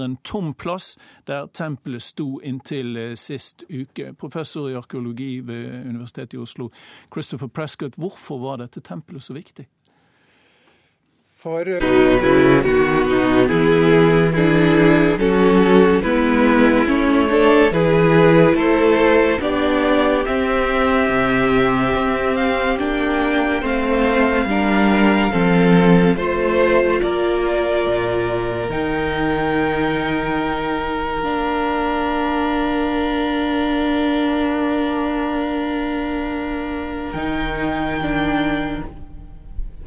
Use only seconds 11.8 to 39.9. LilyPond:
<<
  \new Staff \with { instrumentName = "violin" } { \time 4/4 \tempo 4 = 71 b'4 fis'4 gis'4 e'4 | a'4 b'4 cis''4 b'4 | c''4 d''4 e''2~ | e''8 f''8 g''4 f''2~ |
f''4 c''4 d''2 | g''2. f''4~ | f''1~ | f''2 g''2 | }
  \new Staff \with { instrumentName = "violin" } { \time 4/4 dis'8 e'8 fis'8 dis'8 e'4 gis'4 | fis'4 e'4. a'8 gis'4 | a'4 g'2.~ | g'2 c''4 ais'4 |
a'4 c''4 ais'2~ | ais'1~ | ais'1~ | ais'1 | }
  \new Staff \with { instrumentName = "viola" } { \time 4/4 fis4 b2 d'4 | cis'4 b4 cis'8 d'8 e'4~ | e'4 d'4 c'2~ | c'4 d'4 c'4 d'4 |
c'4 f'2. | dis'2. d'4~ | d'1~ | d'2 dis'4 d'4 | }
  \new Staff \with { instrumentName = "cello" } { \time 4/4 b,8 cis8 dis8 b,8 e2 | fis4 gis4 a4 e4 | a4 b4 c'4 c4 | c'4 ais4 a4 g4 |
f4 a4 ais4 ais,4 | dis2. ais4~ | ais1~ | ais2 dis2 | }
>>